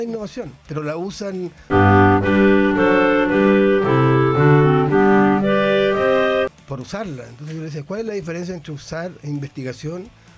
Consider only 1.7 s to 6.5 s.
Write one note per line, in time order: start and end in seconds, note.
1.70 2.22 G2
1.70 2.22 B3
1.70 2.22 D4
1.70 2.21 G4
2.21 2.76 G3
2.21 3.81 D4
2.21 2.74 G4
2.21 2.74 B4
2.74 3.30 F#3
2.74 3.27 A4
2.74 3.28 C5
3.28 3.83 G3
3.28 4.36 G4
3.28 3.81 B4
3.83 4.35 C3
3.83 4.36 E4
3.83 4.89 A4
4.35 4.88 D3
4.35 4.62 D4
4.35 4.87 F#4
4.62 4.89 C4
4.87 5.94 G3
4.87 5.43 B3
4.87 5.40 D4
4.87 5.41 G4
5.41 6.48 G4
5.41 5.96 B4
5.41 5.93 D5
5.93 6.48 C4
5.93 6.48 C5
5.93 6.46 D#5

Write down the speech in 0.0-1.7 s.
de innovación, pero la usan